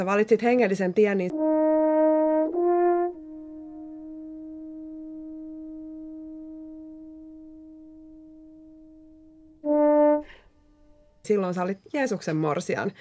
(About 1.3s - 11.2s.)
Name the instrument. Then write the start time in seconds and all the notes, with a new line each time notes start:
horn
1.30 D#4
2.52 F4
3.12 D#4
9.63 D4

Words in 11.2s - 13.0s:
silloin sä olit Jeesuksen morsian.